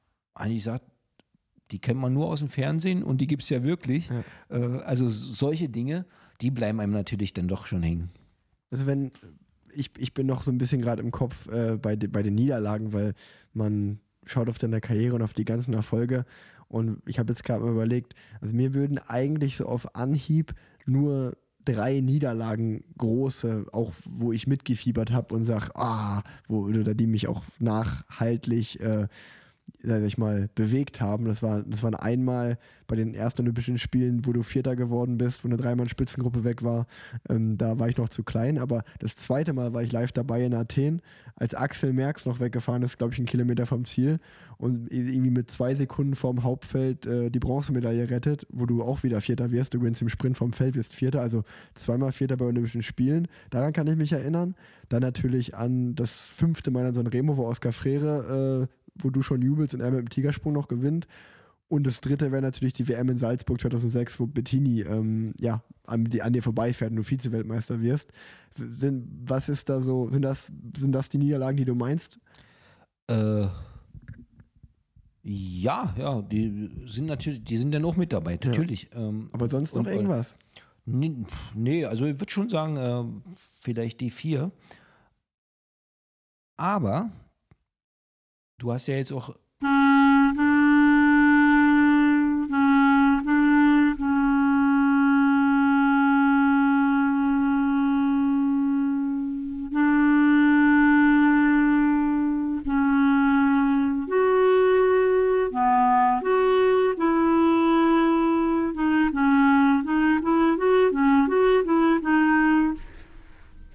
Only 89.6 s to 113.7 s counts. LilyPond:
\new Staff \with { instrumentName = "clarinet" } { \time 4/4 \tempo 4 = 83 cis'4 d'2. | cis'4 d'4 cis'2~ | cis'1~ | cis'2 d'2~ |
d'2 cis'2 | fis'2 b4 fis'4 | e'2~ e'8 dis'8 cis'4 | dis'8 e'8 fis'8 cis'8 fis'8 e'8 dis'4 | }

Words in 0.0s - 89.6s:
eigentlich sagt, die kennt man nur aus dem Fernsehen und die gibt es ja wirklich. Ja. Äh, also solche Dinge, die bleiben einem natürlich dann doch schon hängen. Also wenn, ich, ich bin noch so ein bisschen gerade im Kopf äh, bei, de, bei den Niederlagen, weil man schaut auf deine Karriere und auf die ganzen Erfolge und ich habe jetzt gerade mal überlegt, also mir würden eigentlich so auf Anhieb nur drei Niederlagen große, auch wo ich mitgefiebert habe und sag, ah, wo oder die mich auch nachhaltlich äh, sag ich mal, bewegt haben. Das war, das waren einmal bei den ersten Olympischen Spielen, wo du Vierter geworden bist, wo eine Dreimann-Spitzengruppe weg war. Ähm, da war ich noch zu klein, aber das zweite Mal war ich live dabei in Athen, als Axel Merckx noch weggefahren ist, glaube ich, einen Kilometer vom Ziel und irgendwie mit zwei Sekunden vorm Hauptfeld äh, die Bronzemedaille rettet, wo du auch wieder Vierter wirst. Du gewinnst im Sprint vom Feld, wirst Vierter, also zweimal Vierter bei Olympischen Spielen. Daran kann ich mich erinnern. Dann natürlich an das fünfte Mal an San Remo, wo Oskar Frere äh, wo du schon jubelst und er mit dem Tigersprung noch gewinnt. Und das dritte wäre natürlich die WM in Salzburg 2006, wo Bettini ähm, ja, an, die, an dir vorbeifährt und du Vize-Weltmeister wirst. Sind, was ist da so, sind das, sind das die Niederlagen, die du meinst? Äh, ja, ja, die sind natürlich, die sind ja noch mit dabei, natürlich. Ähm, Aber sonst noch und- irgendwas? Nee, nee, also ich würde schon sagen, äh, vielleicht die vier. Aber du hast ja jetzt auch